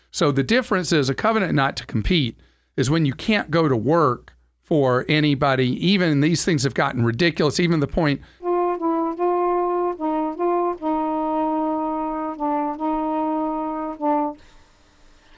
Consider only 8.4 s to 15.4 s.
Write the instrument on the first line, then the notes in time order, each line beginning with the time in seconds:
saxophone
8.40 F4
8.77 E4
9.14 F4
9.96 D#4
10.35 F4
10.77 D#4
12.36 D4
12.76 D#4
13.97 D4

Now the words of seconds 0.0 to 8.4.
So, the difference is a covenant not to compete is when you can't go to work for anybody. Even these things have gotten ridiculous, even the point